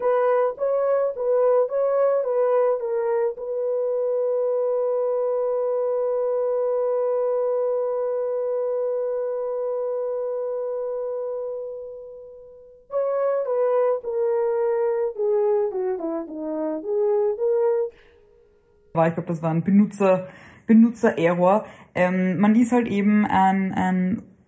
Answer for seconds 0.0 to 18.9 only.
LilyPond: \new Staff \with { instrumentName = "horn" } { \time 4/4 \tempo 4 = 107 b'4 cis''4 b'4 cis''4 | b'4 ais'4 b'2~ | b'1~ | b'1~ |
b'1~ | b'2. cis''4 | b'4 ais'2 gis'4 | fis'8 e'8 dis'4 gis'4 ais'4 | }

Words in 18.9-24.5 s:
war, ich glaube, das war ein Benutzer, Benutzer-Error. Ähm, man ist halt eben ein, ein,